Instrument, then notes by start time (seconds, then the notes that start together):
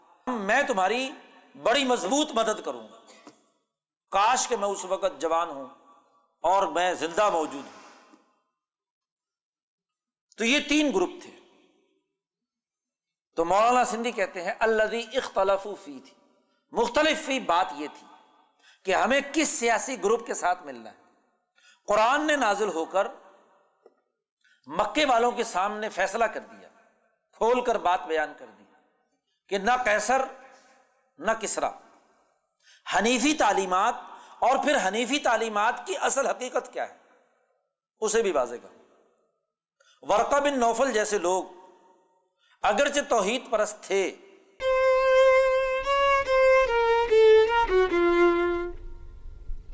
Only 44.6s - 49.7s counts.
violin
44.60 C5
45.83 C#5
46.26 C5
46.67 A#4
47.10 A4
47.47 A#4
47.69 F#4
47.90 F4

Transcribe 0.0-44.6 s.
میں تمہاری بڑی مضبوط مدد کروں گا۔ کاش کہ میں اس وقت جوان ہوں اور میں زندہ موجود ہوں۔ تو یہ تین گروپ تھے۔ تو مولانا سندھی کہتے ہیں اللہ اختلف فی تھی۔ مختلف فی بات یہ تھی کہ ہمیں کس سیاسی گروپ کے ساتھ ملنا ہے۔ قرآن نے نازل ہو کر مکے والوں کے سامنے فیصلہ کر دیا، کھول کر بات بیان کر دی کہ نہ کیسر نہ کسرا۔ حنیفی تعلیمات اور پھر حنیفی تعلیمات کی اصل حقیقت کیا ہے؟ اسے بھی واضح کر ورقہ بن نوفل جیسے لوگ اگرچہ توحید پرست تھے،